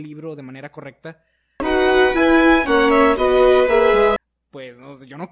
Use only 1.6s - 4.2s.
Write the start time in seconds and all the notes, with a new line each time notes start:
1.60 D#4 F#4 B4 F#5
2.14 E4 G#5
2.64 A#3 C#4 C#5 F#5
2.90 E5
3.15 B3 F#4 B4 D#5
3.67 A#3 G#4 E5
3.92 G#3